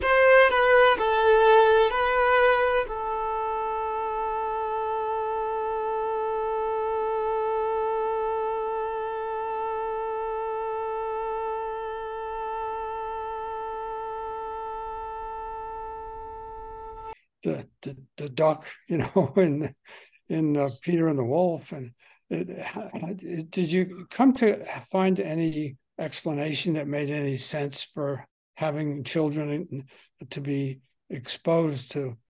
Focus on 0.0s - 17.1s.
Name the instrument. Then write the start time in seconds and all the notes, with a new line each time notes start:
violin
0.02 C5
0.50 B4
0.98 A4
1.90 B4
2.87 A4